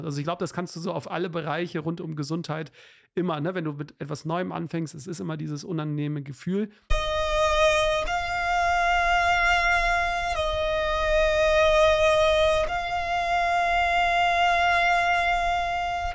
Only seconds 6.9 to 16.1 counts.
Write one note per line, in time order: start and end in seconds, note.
6.90 8.04 D#5
8.06 10.35 F5
10.35 12.66 D#5
12.67 16.14 F5